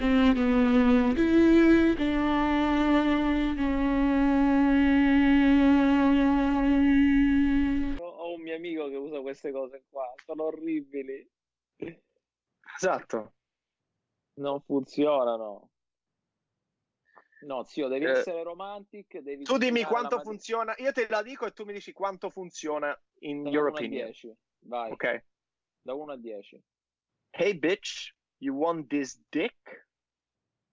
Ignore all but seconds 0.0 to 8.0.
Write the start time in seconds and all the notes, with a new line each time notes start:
0.00 C4
0.36 B3
1.16 E4
1.98 D4
3.56 C#4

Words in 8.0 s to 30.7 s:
Oh, Ho un mio amico che usa queste cose qua, sono orribili. Esatto. Non funzionano. No, zio, devi Eh, essere romantic, devi Tu dimmi quanto funziona, io te la dico e tu mi dici quanto funziona in da your 1 a opinion. 10. Vai, Ok. da 1 a 10. Hey bitch, you want this dick?